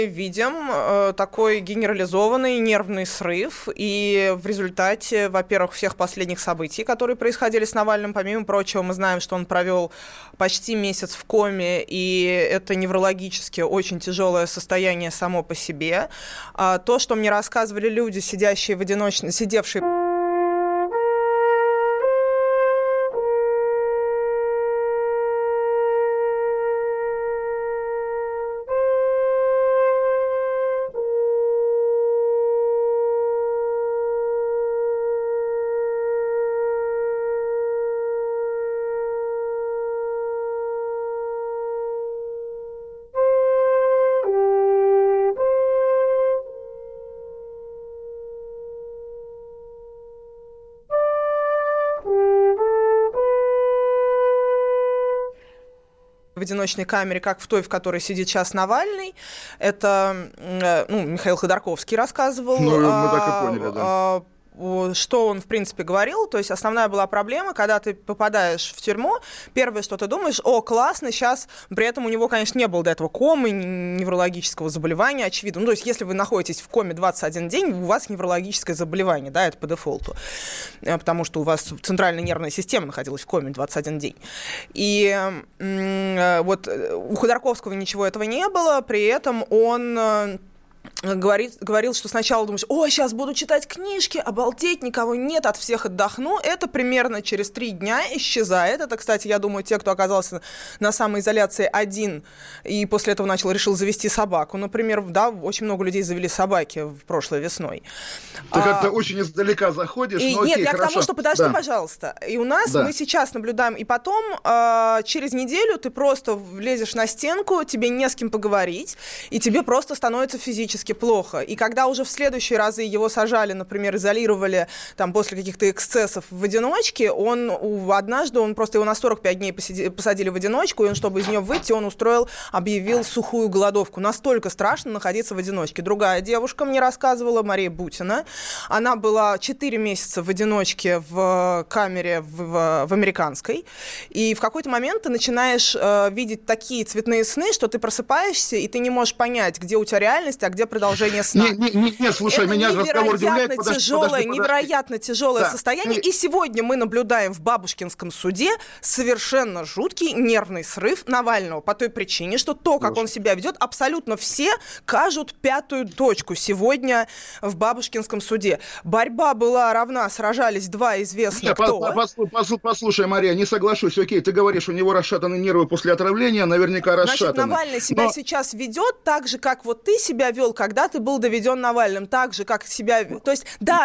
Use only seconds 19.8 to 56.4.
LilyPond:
\new Staff \with { instrumentName = "horn" } { \time 4/4 \tempo 4 = 54 f'4 ais'4 c''4 ais'4~ | ais'1 | c''2 ais'2~ | ais'1~ |
ais'1~ | ais'4 c''4 g'4 c''4 | ais'1 | d''4 g'8 a'8 b'2 | }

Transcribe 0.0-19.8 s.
видим э, такой генерализованный нервный срыв. И в результате, во-первых, всех последних событий, которые происходили с Навальным, помимо прочего, мы знаем, что он провел почти месяц в коме, и это неврологически очень тяжелое состояние само по себе. А то, что мне рассказывали люди, сидящие в одиночной, сидевшие